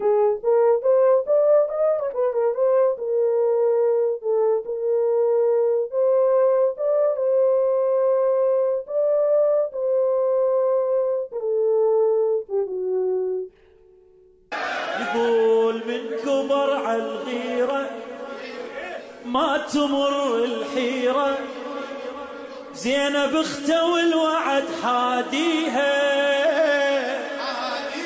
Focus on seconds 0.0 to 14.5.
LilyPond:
\new Staff \with { instrumentName = "horn" } { \time 4/4 \tempo 4 = 142 gis'4 ais'4 c''4 d''4 | dis''8. cis''16 b'8 ais'8 c''4 ais'4~ | ais'2 a'4 ais'4~ | ais'2 c''2 |
d''4 c''2.~ | c''4 d''2 c''4~ | c''2~ c''8. ais'16 a'4~ | a'4. g'8 fis'2 | }